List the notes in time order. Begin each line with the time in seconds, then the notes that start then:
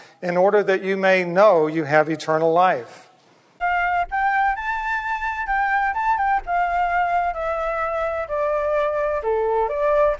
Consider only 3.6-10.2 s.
3.60 F5
4.10 G5
4.55 A5
5.46 G5
5.94 A5
6.17 G5
6.46 F5
7.33 E5
8.28 D5
9.22 A4
9.68 D5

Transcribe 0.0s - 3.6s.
in order that you may know you have eternal life.